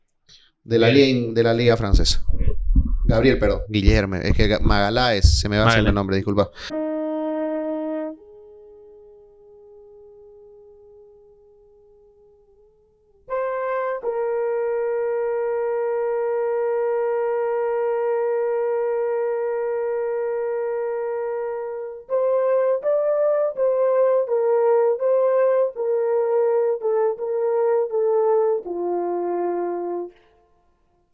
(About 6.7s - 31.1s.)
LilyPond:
\new Staff \with { instrumentName = "horn" } { \time 4/4 \tempo 4 = 82 dis'2 gis'2~ | gis'1~ | gis'4 c''4 ais'2~ | ais'1~ |
ais'1~ | ais'4 c''4 d''4 c''4 | ais'4 c''4 ais'4. a'8 | ais'4 a'4 f'2 | }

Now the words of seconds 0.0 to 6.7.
de la, liga, de la liga francesa. Gabriel, perdón, Guillerme, es que Magaláes, se me va a hacer el nombre, disculpa.